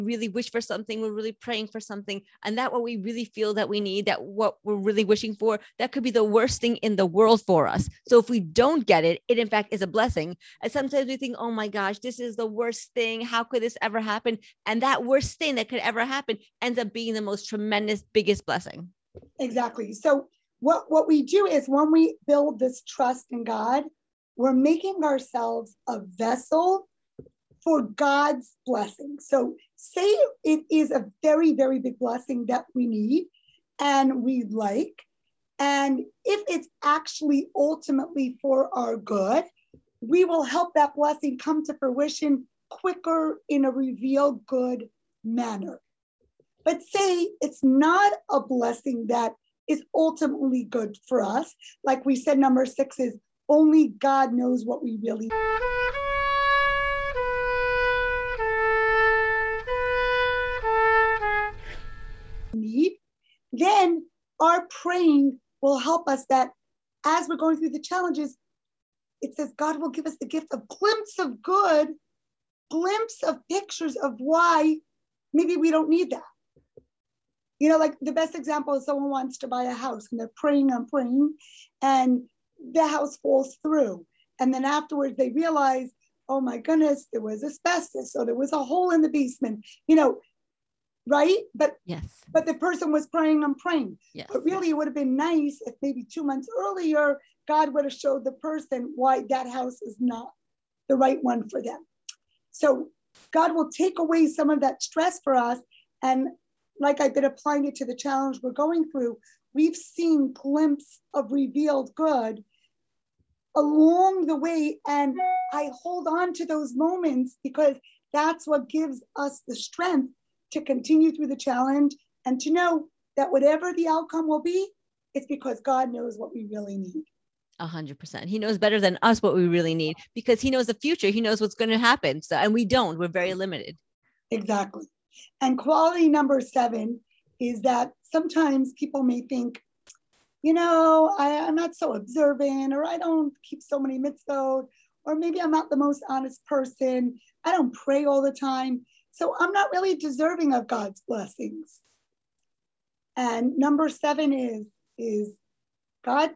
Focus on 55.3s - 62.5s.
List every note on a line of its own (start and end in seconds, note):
55.30 55.60 A4
55.60 55.91 B4
55.93 57.14 C#5
57.14 58.37 B4
58.37 59.62 A4
59.67 60.60 B4
60.62 61.20 A4
61.20 61.51 G#4